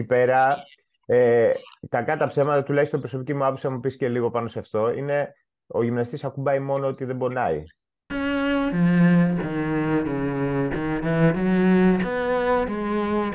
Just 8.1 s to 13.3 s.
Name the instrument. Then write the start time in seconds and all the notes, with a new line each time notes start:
cello
8.10 C#4
8.71 F3
9.42 D#3
10.06 C#3
10.74 D#3
11.02 E3
11.34 F#3
12.03 B3
12.67 G#3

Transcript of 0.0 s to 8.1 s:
πέρα, ε, κακά τα ψέματα, τουλάχιστον προσωπική μου άποψη, θα μου πεις και λίγο πάνω σε αυτό, είναι ο γυμναστής ακουμπάει μόνο ότι δεν πονάει.